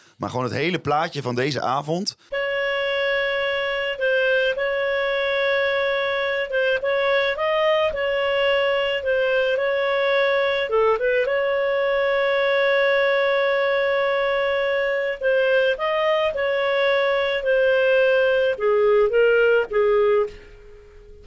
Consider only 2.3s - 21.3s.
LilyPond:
\new Staff \with { instrumentName = "clarinet" } { \time 4/4 \tempo 4 = 107 cis''2. c''4 | cis''2.~ cis''8 c''8 | cis''4 dis''4 cis''2 | c''4 cis''2 a'8 b'8 |
cis''1~ | cis''2. c''4 | dis''4 cis''2 c''4~ | c''4 gis'4 ais'4 gis'4 | }